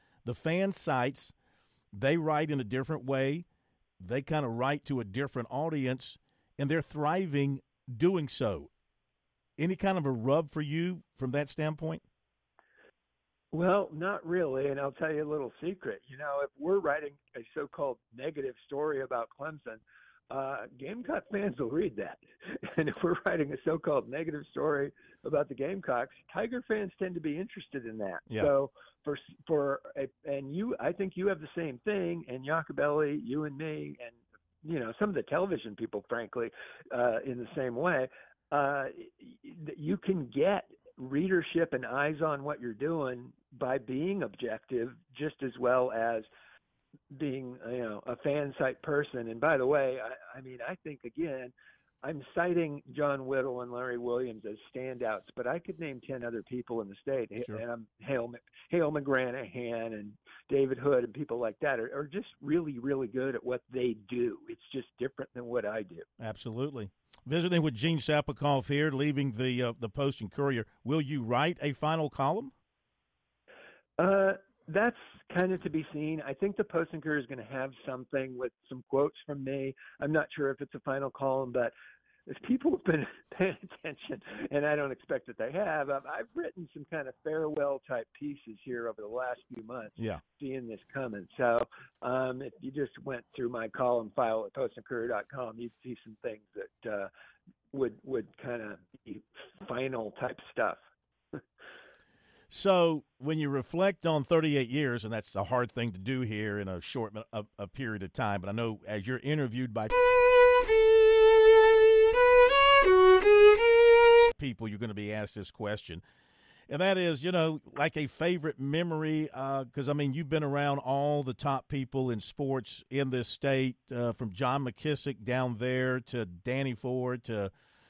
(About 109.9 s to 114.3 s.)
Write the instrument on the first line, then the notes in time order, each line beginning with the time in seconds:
violin
109.90 B4
110.67 A4
112.13 B4
112.49 C#5
112.84 F#4
113.23 G#4
113.58 A#4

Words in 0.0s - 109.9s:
the fan sites they write in a different way. They kind of write to a different audience, and they're thriving doing so. Any kind of a rub for you from that standpoint? Well, not really, and I'll tell you a little secret. You know, if we're writing a so-called negative story about Clemson, uh, Gamecock fans will read that. And if we're writing a so-called negative story about the Gamecocks, Tiger fans tend to be interested in that. Yeah. So for for a, and you, I think you have the same thing, and Iacobelli, you and me, and you know some of the television people, frankly, uh, in the same way. Uh, you can get readership and eyes on what you're doing by being objective just as well as being you know a fan site person. And by the way I, I mean i think again i'm citing john whittle and larry williams as standouts but i could name 10 other people in the state Sure. and i'm hale, hale mcgranahan and david hood and people like that are, are just really really good at what they do it's just different than what i do Absolutely. Visiting with Gene Sapakoff here, leaving the uh, the Post and Courier. Will you write a final column? Uh, that's kind of to be seen. I think the Post and Courier is going to have something with some quotes from me. I'm not sure if it's a final column, but if people have been paying attention, and I don't expect that they have, I've, I've written some kind of farewell type pieces here over the last few months. Yeah. Seeing this coming. So um, if you just went through my column file at postandcourier.com, you'd see some things that uh, would would kind of be final type stuff. So, when you reflect on 38 years, and that's a hard thing to do here in a short a, a period of time, but I know as you're interviewed by